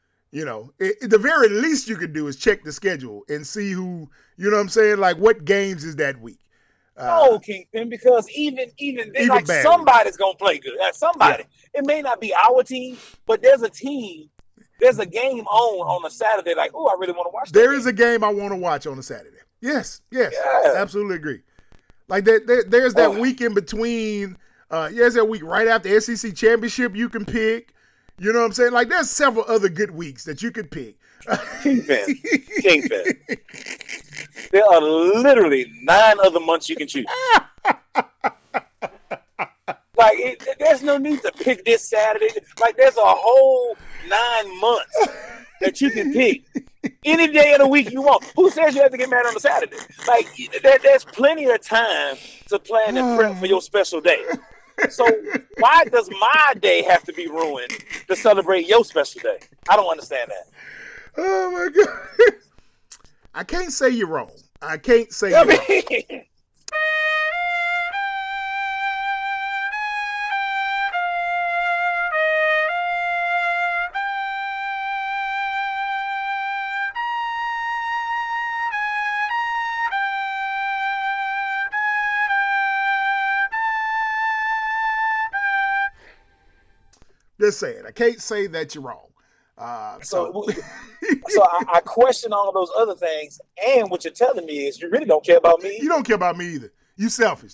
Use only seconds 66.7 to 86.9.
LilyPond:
\new Staff \with { instrumentName = "trumpet" } { \time 4/4 \tempo 4 = 100 dis''4 f''4 g''2~ | g''4 gis''4 g''4 f''4~ | f''4 dis''4 f''2 | g''1~ |
g''4 ais''2. | gis''4 ais''4 g''2~ | g''4 gis''4 g''2 | a''2. g''4 | }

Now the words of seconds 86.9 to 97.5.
Just saying, I can't say that you're wrong. Uh, so, so, so I, I, question all those other things, and what you're telling me is you really don't care about me. You don't care about me either. You selfish.